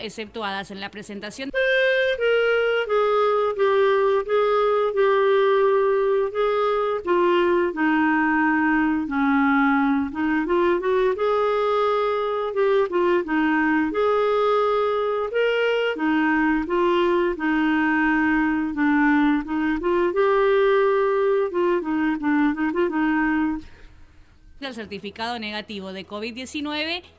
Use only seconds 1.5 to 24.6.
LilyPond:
\new Staff \with { instrumentName = "clarinet" } { \time 4/4 \tempo 4 = 87 c''4 ais'4 gis'4 g'4 | gis'4 g'2 gis'4 | f'4 dis'2 cis'4~ | cis'8 dis'8 f'8 fis'8 gis'2 |
g'8 f'8 dis'4 gis'2 | ais'4 dis'4 f'4 dis'4~ | dis'4 d'4 dis'8 f'8 g'4~ | g'4 f'8 dis'8 d'8 dis'16 f'16 dis'4 | }